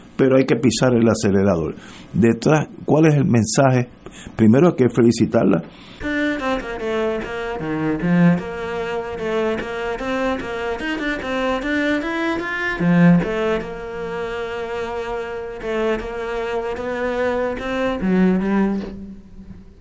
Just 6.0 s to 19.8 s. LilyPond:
\new Staff \with { instrumentName = "cello" } { \time 4/4 \tempo 4 = 150 d'4 c'8 ais8 a4 ais4 | dis4 f4 ais2 | a4 ais4 c'4 ais4 | dis'8 d'8 c'4 d'4 e'4 |
f'4 f4 a4 ais4~ | ais1 | a4 ais2 b4~ | b4 c'4 fis4 g4 | }